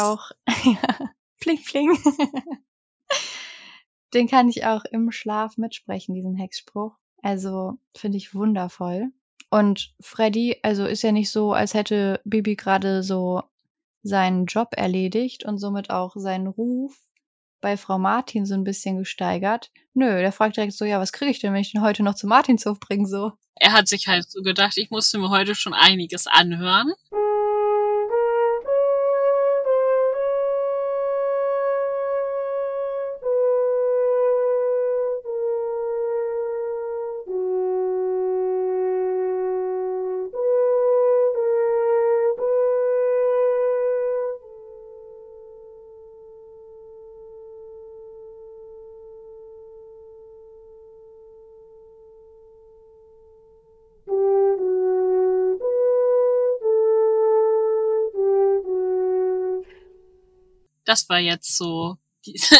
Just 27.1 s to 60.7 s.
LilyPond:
\new Staff \with { instrumentName = "horn" } { \time 4/4 \tempo 4 = 59 gis'4 ais'8 cis''4 c''8 cis''4~ | cis''2 b'2 | ais'2 fis'2~ | fis'4 b'4 ais'4 b'4~ |
b'4 a'2.~ | a'1~ | a'2~ a'8 g'8 fis'4 | b'4 a'4. g'8 fis'4 | }